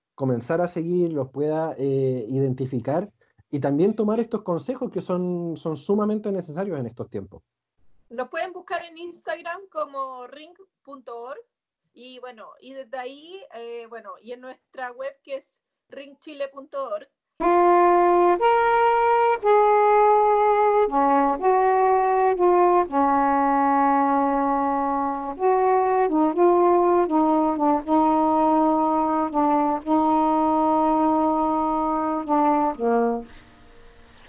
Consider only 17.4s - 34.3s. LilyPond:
\new Staff \with { instrumentName = "saxophone" } { \time 4/4 \tempo 4 = 121 f'2 ais'2 | gis'2. cis'4 | fis'2 f'4 cis'4~ | cis'1 |
fis'4. dis'8 f'4. dis'8~ | dis'8 d'8 dis'2. | d'4 dis'2.~ | dis'2 d'4 ais4 | }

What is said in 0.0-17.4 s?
comenzar a seguir, los pueda eh, identificar y también tomar estos consejos que son, son sumamente necesarios en estos tiempos. Nos pueden buscar en Instagram como ring.org y bueno, y desde ahí, eh, bueno, y en nuestra web que es ringchile.org.